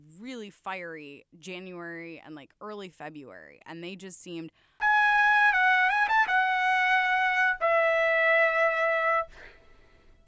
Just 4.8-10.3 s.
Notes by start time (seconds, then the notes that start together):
4.80 G#5
5.53 F#5
5.89 G#5
6.08 A5
6.27 F#5
7.60 E5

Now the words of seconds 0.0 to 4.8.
really fiery January and like early February and they just seemed